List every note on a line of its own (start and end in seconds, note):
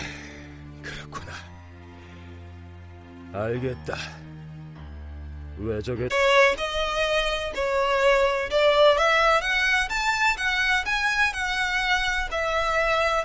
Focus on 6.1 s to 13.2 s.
6.10 6.55 C#5
6.57 7.52 D#5
7.54 8.49 C#5
8.50 8.97 D5
8.97 9.41 E5
9.41 9.89 F#5
9.89 10.36 A5
10.37 10.84 F#5
10.85 11.33 G#5
11.33 12.28 F#5
12.31 13.24 E5